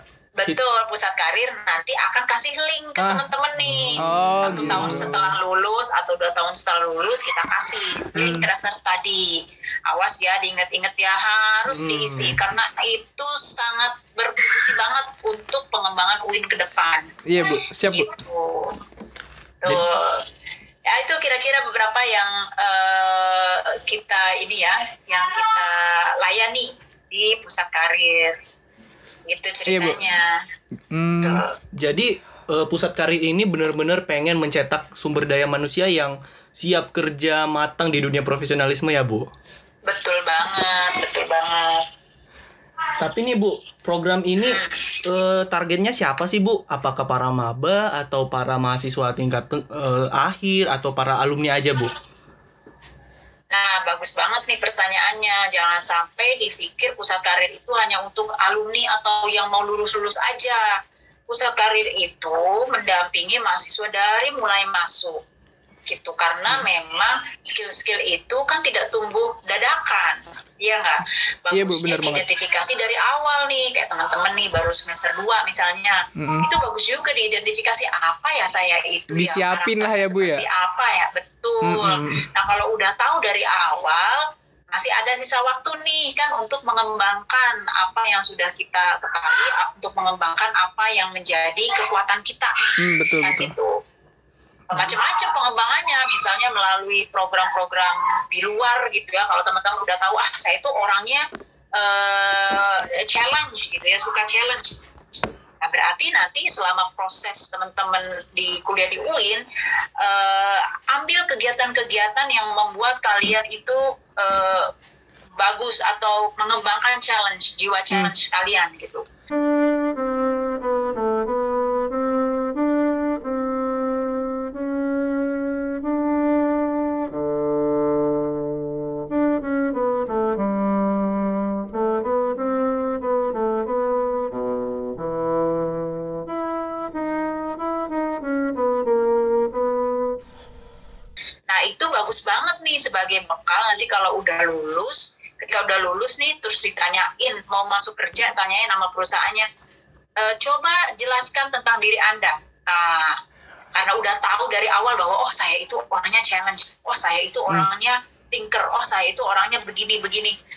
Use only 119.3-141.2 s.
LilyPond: \new Staff \with { instrumentName = "bassoon" } { \time 4/4 \tempo 4 = 92 d'4 c'4 b8 a8 b4 | c'4 d'4 c'2 | cis'2 d'2 | d2. d'8 cis'8 |
b8 a8 g2 a8 b8 | c'4 b8 a8 b4 b,4 | e2 e'4 dis'4 | e'8 dis'8 cis'8 b8 ais4 b4 | }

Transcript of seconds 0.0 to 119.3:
betul pusat karir nanti akan kasih link ke Ah. teman-teman nih Oh, satu gitu. tahun setelah lulus atau dua tahun setelah lulus kita kasih link Hmm. tracer study awas ya diingat-ingat ya harus Hmm. diisi karena itu sangat berfungsi banget untuk pengembangan UIN ke depan. Iya bu, siap bu. Gitu. Tuh. Ya itu kira-kira beberapa yang eh, kita ini ya, yang kita layani di pusat karir. Gitu Iya, Bu. ceritanya. Hmm, Tuh. Jadi eh, pusat karir ini benar-benar pengen mencetak sumber daya manusia yang siap kerja matang di dunia profesionalisme ya Bu. Betul banget, betul banget. Tapi nih Bu, program ini eh, targetnya siapa sih Bu? Apakah para maba atau para mahasiswa tingkat eh, akhir atau para alumni aja Bu? Nah, bagus banget nih pertanyaannya. Jangan sampai dipikir pusat karir itu hanya untuk alumni atau yang mau lulus-lulus aja. Pusat karir itu mendampingi mahasiswa dari mulai masuk. Gitu. Karena memang skill-skill itu kan tidak tumbuh dadakan. Iya nggak? Iya, Bu, Bagusnya banget. diidentifikasi dari awal nih. Kayak teman-teman nih baru semester 2 misalnya. Mm-mm. Itu bagus juga diidentifikasi apa ya saya itu. yang Disiapin lah ya, Bu, ya? apa ya? Betul. Mm-mm. Nah kalau udah tahu dari awal masih ada sisa waktu nih kan untuk mengembangkan apa yang sudah kita ketahui untuk mengembangkan apa yang menjadi kekuatan kita hmm, betul kan betul. gitu macam-macam pengembangannya misalnya melalui program-program di luar gitu ya kalau teman-teman udah tahu ah saya itu orangnya eh, challenge gitu ya suka challenge. Nah, berarti nanti selama proses teman-teman di kuliah di UIN eh, ambil kegiatan-kegiatan yang membuat kalian itu eh, bagus atau mengembangkan challenge jiwa challenge kalian gitu.